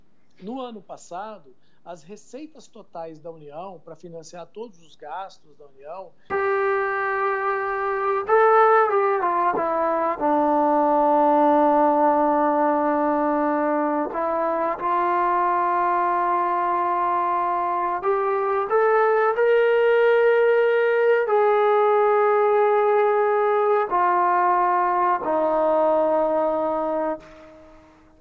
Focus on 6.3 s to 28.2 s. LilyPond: \new Staff \with { instrumentName = "trombone" } { \time 4/4 \tempo 4 = 92 g'2. a'4 | g'8 f'8 e'4 d'2~ | d'1 | e'4 f'2.~ |
f'2 g'4 a'4 | ais'2. gis'4~ | gis'2. f'4~ | f'4 dis'2. | }